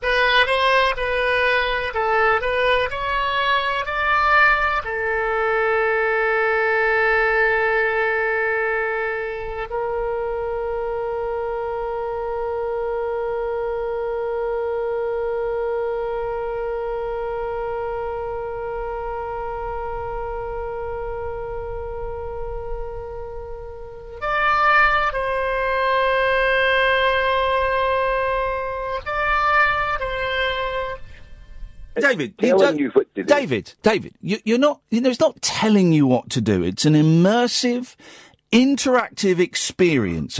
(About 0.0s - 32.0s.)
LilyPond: \new Staff \with { instrumentName = "oboe" } { \time 4/4 \tempo 4 = 62 b'8 c''8 b'4 a'8 b'8 cis''4 | d''4 a'2.~ | a'2 ais'2~ | ais'1~ |
ais'1~ | ais'1~ | ais'4 d''4 c''2~ | c''2 d''4 c''4 | }